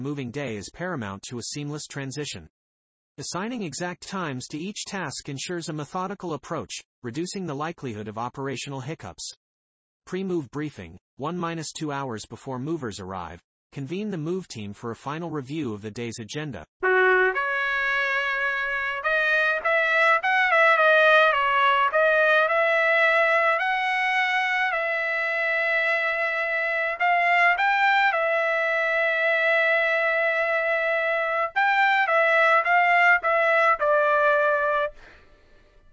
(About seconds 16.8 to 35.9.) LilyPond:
\new Staff \with { instrumentName = "trumpet" } { \time 4/4 \tempo 4 = 106 fis'4 cis''2. | dis''4 e''4 fis''8 e''8 dis''4 | cis''4 dis''4 e''2 | fis''2 e''2~ |
e''2 f''4 g''4 | e''1~ | e''2 g''4 e''4 | f''4 e''4 d''2 | }